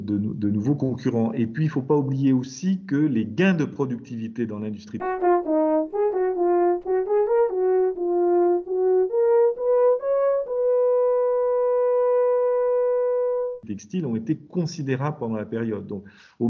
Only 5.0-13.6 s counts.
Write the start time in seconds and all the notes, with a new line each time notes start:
5.00 F#4
5.21 F4
5.45 D#4
5.93 G#4
6.13 F#4
6.35 F4
6.85 F#4
7.06 G#4
7.27 A#4
7.49 F#4
7.95 F4
8.66 F#4
9.09 A#4
9.57 B4
9.99 C#5
10.46 B4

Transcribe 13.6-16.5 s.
textile ont été considérables pendant la période. Donc, au